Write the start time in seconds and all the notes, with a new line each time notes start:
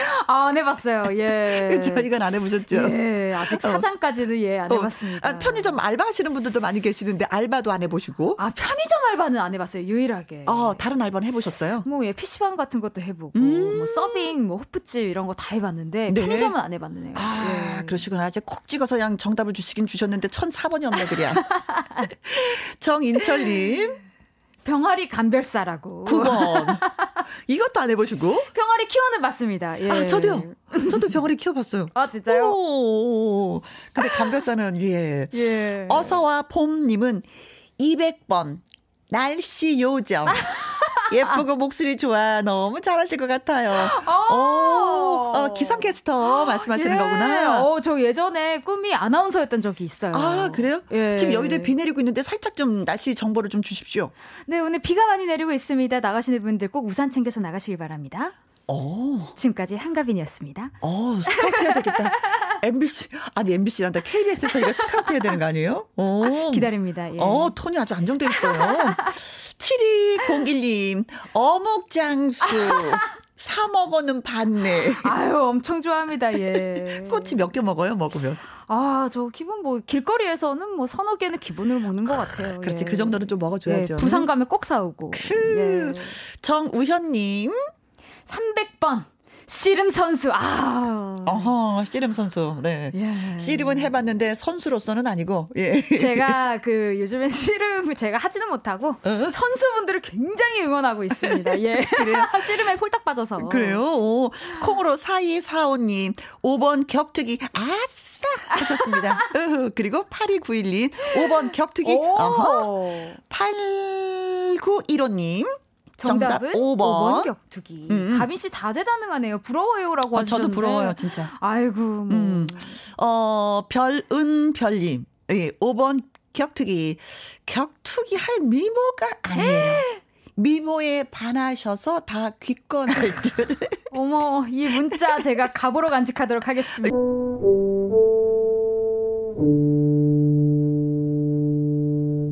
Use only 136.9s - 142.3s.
136.90 B3
137.42 G3
137.89 A3
139.37 D3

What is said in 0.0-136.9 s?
아, 안 해봤어요. 예. 그렇죠. 이건 안 해보셨죠? 예. 아직 사장까지는 예, 안 어. 해봤습니다. 아, 편의점 알바 하시는 분들도 많이 계시는데 알바도 안 해보시고. 아, 편의점 알바는 안 해봤어요. 유일하게. 어, 다른 알바는 해보셨어요? 뭐, 예, PC방 같은 것도 해보고, 음~ 뭐, 서빙, 뭐, 호프집 이런 거 다 해봤는데, 네. 편의점은 안 해봤네요. 아, 예. 그러시구나. 이제 콕 찍어서 그냥 정답을 주시긴 주셨는데, 1004번이 없네, 그래. 정인철님. 병아리 감별사라고. 9번. 이것도 안 해보시고? 병아리 키워는 봤습니다. 예. 아, 저도요. 저도 병아리 키워봤어요. 아, 진짜요? 오. 근데 감별사는, 예. 예. 어서와 봄님은 200번. 날씨 요정. 예쁘고 목소리 좋아. 너무 잘하실 것 같아요. 어, 어 기상캐스터 말씀하시는 예. 거구나. 어, 저 예전에 꿈이 아나운서였던 적이 있어요. 아, 그래요? 예. 지금 여의도에 비 내리고 있는데 살짝 좀 날씨 정보를 좀 주십시오. 네, 오늘 비가 많이 내리고 있습니다. 나가시는 분들 꼭 우산 챙겨서 나가시길 바랍니다. 오. 지금까지 한가빈이었습니다. 어, 스카우트 해야 되겠다. MBC, 아니, MBC란다. KBS에서 이거 스카우트 해야 되는 거 아니에요? 오. 기다립니다. 예. 어, 톤이 아주 안정돼 있어요. 7201님, 어묵장수. 사 먹어는 봤네. 아유, 엄청 좋아합니다, 예. 꼬치 몇 개 먹어요, 먹으면? 아, 저 기본 뭐, 길거리에서는 뭐, 서너 개는 기본으로 먹는 것 같아요. 그렇지, 예. 그 정도는 좀 먹어줘야죠. 예, 부산 가면 꼭 사오고. 그, 예. 정우현님. 300번. 씨름 선수. 아. 어허, 씨름 선수. 네. 예. 씨름은 해봤는데 선수로서는 아니고, 예. 제가 그 요즘엔 씨름 제가 하지는 못하고 어? 선수분들을 굉장히 응원하고 있습니다. 예. 씨름에 폴딱 빠져서. 그래요? 오. 콩으로 4245님, 5번 격투기. 아싸! 하셨습니다. 그리고 8291님, 5번 격투기. 어허. 8915님. 정답은 5번. 5번 격투기. 음, 음. 가빈 씨 다재다능하네요. 부러워요라고 하셨는데. 아, 저도 부러워요, 진짜. 아이고. 뭐. 음. 어, 별은 별님. 예, 5번 격투기. 격투기 할 미모가 아니에요. 미모에 반하셔서 다 귀권할 듯. 어머, 이 문자 제가 갑으로 간직하도록 하겠습니다.